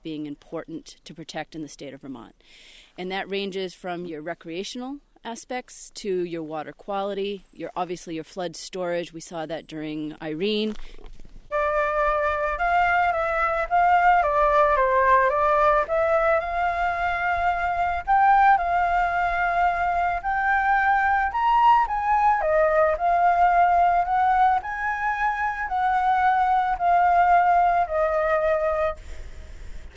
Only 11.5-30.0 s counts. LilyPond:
\new Staff \with { instrumentName = "flute" } { \time 4/4 \tempo 4 = 110 d''2 f''4 e''4 | f''4 d''4 c''4 d''4 | e''4 f''2. | g''4 f''2. |
g''2 ais''4 gis''4 | dis''4 f''2 fis''4 | gis''2 fis''2 | f''2 dis''2 | }